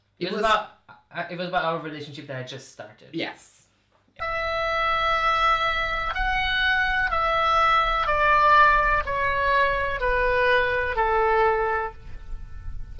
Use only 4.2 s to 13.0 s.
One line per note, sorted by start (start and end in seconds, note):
4.20 6.14 E5
6.14 7.10 F#5
7.10 8.06 E5
8.06 9.03 D5
9.05 10.00 C#5
10.00 10.96 B4
10.96 11.92 A4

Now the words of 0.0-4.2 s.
It, was, about. Uh, it was about our relationship that I just started. Yes, yes.